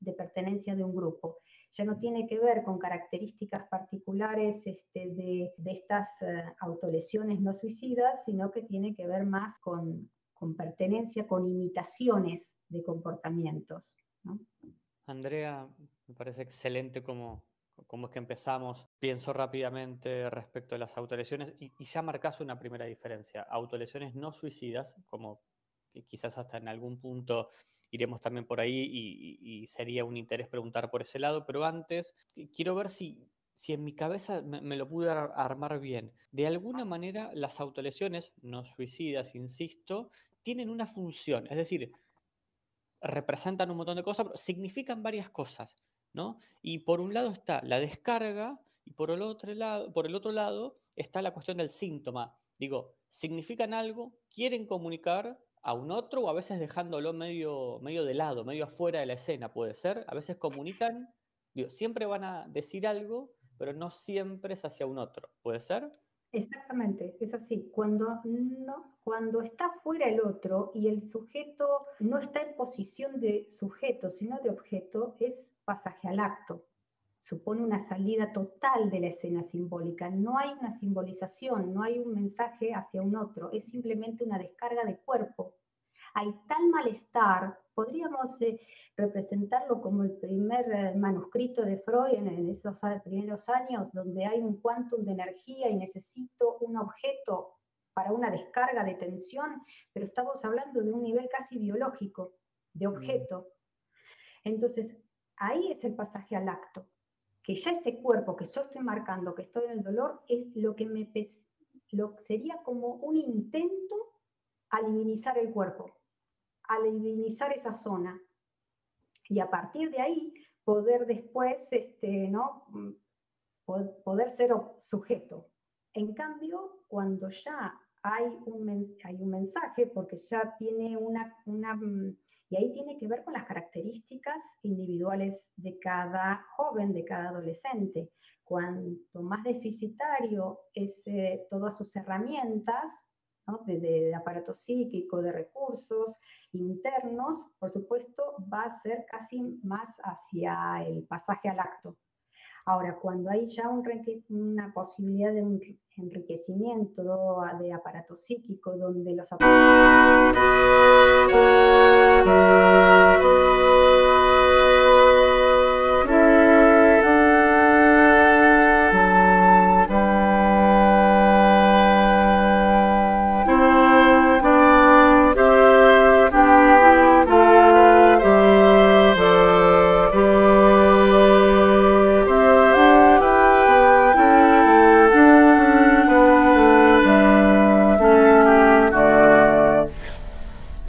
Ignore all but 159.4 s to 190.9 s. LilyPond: <<
  \new Staff \with { instrumentName = "flute" } { \time 4/4 \tempo 4 = 63 b'4 dis''4 fis''4 e''4 | dis''2. e''4 | fis''2 a''4 g''4~ | g''1~ |
g''8. e''4 g''4 f''4 e''16~ | e''8. d''2.~ d''16 | e''8 fis''8 g''2 fis''4~ | fis''4 e''2 d''4 | }
  \new Staff \with { instrumentName = "oboe" } { \time 4/4 fis'4 b'4 cis''4 ais'4 | b'2. a'4~ | a'2. b'4~ | b'2~ b'8. c''4 d''16~ |
d''8. c''4 g'4 a'8 b'8 c''16~ | c''4.~ c''16 b'2~ b'16 | c''4 b'4 a'2 | b'2 a'8 g'8 fis'4 | }
  \new Staff \with { instrumentName = "clarinet" } { \time 4/4 dis'4 fis'2.~ | fis'2. e'4 | d'1~ | d'2~ d'8. e'4 d'16~ |
d'8. g'4 d'8 e'8 f'4 g'16~ | g'8. a'4 g'2~ g'16~ | g'2 e'4 d'4~ | d'2 cis'4 a4 | }
  \new Staff \with { instrumentName = "bassoon" } { \time 4/4 b,4 b4 ais4 fis4 | b2. cis'4 | d'2 fis4 g4~ | g2~ g8. c'4 b16~ |
b8. c'4 b4 a4 g16~ | g8. f4 g2~ g16 | c'8 d'8 e'8 b8 cis'8 a8 d'8 cis'8 | b8 a8 g4 a4 d4 | }
>>